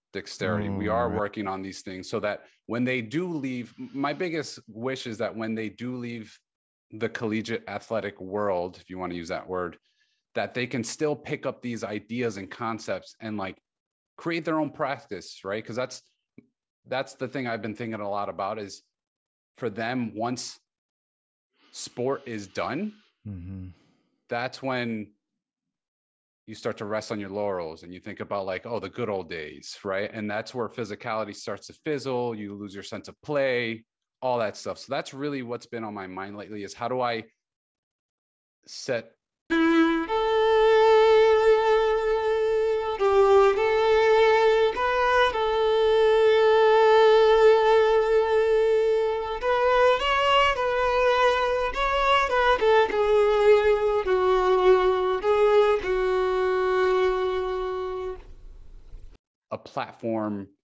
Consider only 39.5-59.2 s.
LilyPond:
\new Staff \with { instrumentName = "violin" } { \time 4/4 \tempo 4 = 103 e'4 a'2.~ | a'2 g'4 a'4~ | a'4 b'4 a'2~ | a'1~ |
a'4 b'4 cis''4 b'4~ | b'4 cis''4 b'8 a'8 gis'4~ | gis'4 fis'2 gis'4 | fis'1 | }